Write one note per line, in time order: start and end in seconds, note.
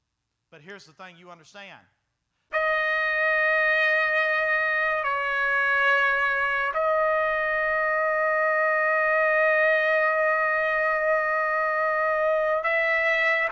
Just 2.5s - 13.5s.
2.52 5.04 D#5
5.04 6.73 C#5
6.73 12.63 D#5
12.63 13.48 E5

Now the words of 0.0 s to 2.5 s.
But here's the thing you understand.